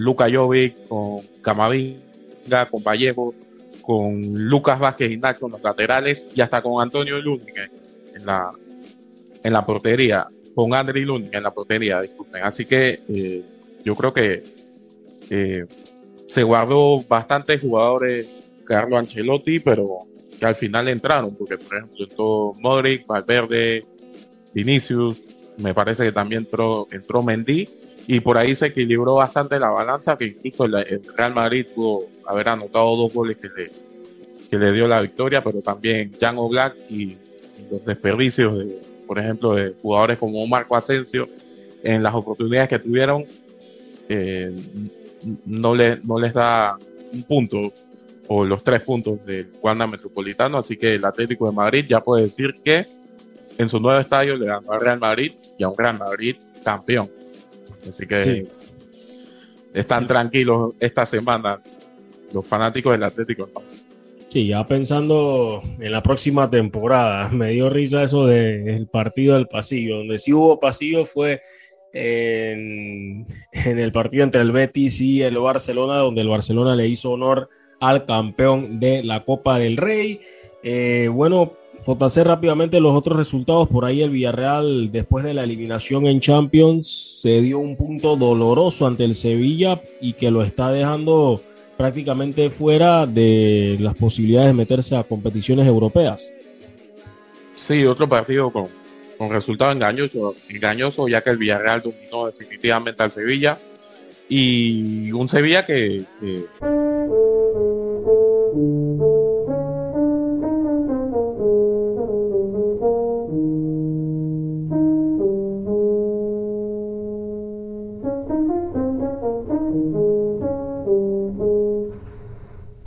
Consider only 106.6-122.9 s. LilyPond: \new Staff \with { instrumentName = "tuba" } { \time 4/4 \tempo 4 = 126 d'4 a4 gis4 a4 | d4 a4 cis'4 d'4 | dis'8 d'8 c'8 ais8 gis4~ gis16 ais16 gis8 | g8 gis8 ais4 dis2~ |
dis4 dis'4 g4 gis4~ | gis1 | cis'8 dis'8 f'8 c'8 cis'8 ais8 dis'8 dis8 | gis4 cis'4 g4 gis4 | }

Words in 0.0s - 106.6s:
Luka Jovic, con Camavinga, con Vallejo, con Lucas Vázquez y Nacho en los laterales y hasta con Antonio Lúñez en la, en la portería, con André Lúñez en la portería, disculpen. Así que eh, yo creo que eh, se guardó bastantes jugadores Carlo Ancelotti, pero que al final entraron, porque por ejemplo entró Modric, Valverde, Vinicius, me parece que también entró, entró Mendy y por ahí se equilibró bastante la balanza, que incluso el, Real Madrid pudo haber anotado dos goles que le, que le dio la victoria, pero también Jan Oblak y, los desperdicios, de, por ejemplo, de jugadores como Marco Asensio, en las oportunidades que tuvieron, eh, no, le, no les da un punto o los tres puntos del Wanda Metropolitano, así que el Atlético de Madrid ya puede decir que en su nuevo estadio le ganó al Real Madrid y a un Real Madrid campeón. Así que están tranquilos esta semana los fanáticos del Atlético. Sí, ya pensando en la próxima temporada, me dio risa eso del partido del pasillo, donde sí hubo pasillo fue en, el partido entre el Betis y el Barcelona, donde el Barcelona le hizo honor al campeón de la Copa del Rey. Eh, bueno, JC rápidamente los otros resultados. Por ahí el Villarreal, después de la eliminación en Champions, se dio un punto doloroso ante el Sevilla y que lo está dejando prácticamente fuera de las posibilidades de meterse a competiciones europeas. Sí, otro partido con, con resultado engañoso, engañoso, ya que el Villarreal dominó definitivamente al Sevilla. Y un Sevilla que,